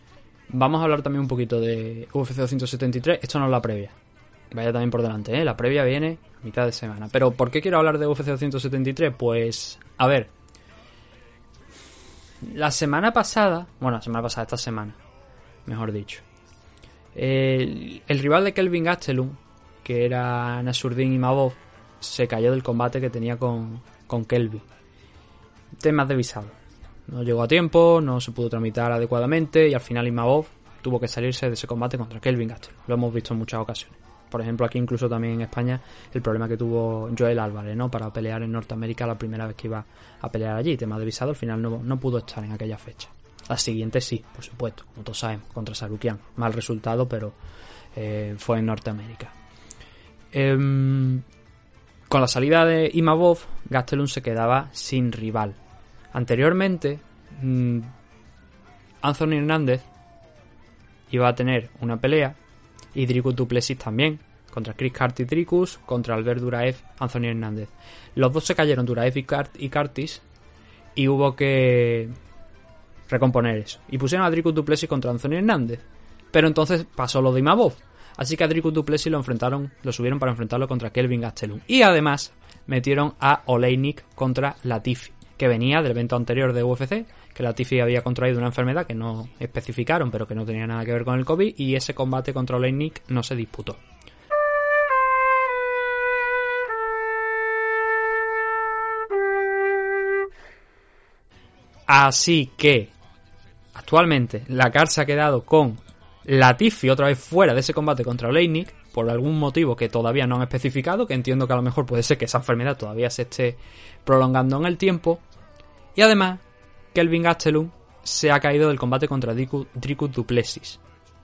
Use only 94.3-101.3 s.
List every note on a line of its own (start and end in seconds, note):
94.30 94.89 D5
94.89 95.47 C5
95.47 96.67 B4
96.68 99.08 A4
99.10 100.30 G4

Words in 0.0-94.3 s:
vamos a hablar también un poquito de UFC 273. Esto no es la previa. Vaya también por delante, ¿eh? La previa viene mitad de semana. Pero ¿por qué quiero hablar de UFC 273? Pues, a ver. La semana pasada, bueno, la semana pasada, esta semana, mejor dicho. El, rival de Kelvin Gastelum, que era Nasurdin Imavov, se cayó del combate que tenía con, con Kelvin. Temas de visado. No llegó a tiempo, no se pudo tramitar adecuadamente y al final Imavov tuvo que salirse de ese combate contra Kelvin Gastelum. Lo hemos visto en muchas ocasiones. Por ejemplo, aquí incluso también en España, el problema que tuvo Joel Álvarez, ¿no? Para pelear en Norteamérica la primera vez que iba a pelear allí. Tema de visado, al final no, pudo estar en aquella fecha. La siguiente sí, por supuesto, como todos sabemos, contra Sarukian. Mal resultado, pero eh, fue en Norteamérica. Em, con la salida de Imavov, Gastelum se quedaba sin rival. Anteriormente, mm, Anthony Hernández iba a tener una pelea y Dricus Duplessis también contra Chris Curtis Dricus, contra Albert Duraev, Anthony Hernández. Los dos se cayeron, Duraev y, Cart y Curtis, y hubo que recomponer eso. Y pusieron a Dricus Duplessis contra Anthony Hernández. Pero entonces pasó lo de Imavov. Así que a Dricus Duplessis lo enfrentaron, lo subieron para enfrentarlo contra Kelvin Gastelum. Y además metieron a Oleinik contra Latifi, que venía del evento anterior de UFC, que Latifi había contraído una enfermedad que no especificaron, pero que no tenía nada que ver con el COVID, y ese combate contra Oleinik no se disputó.